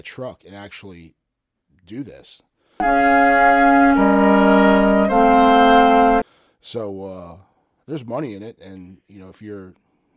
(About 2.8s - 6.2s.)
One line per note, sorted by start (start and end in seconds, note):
2.80 5.09 C#4
2.80 3.96 C#4
2.80 3.93 G#4
2.80 3.95 F5
3.95 5.09 G3
3.95 5.08 A#4
3.95 5.09 D#5
5.08 6.22 A3
5.08 6.22 C4
5.08 6.21 C5
5.08 6.22 F5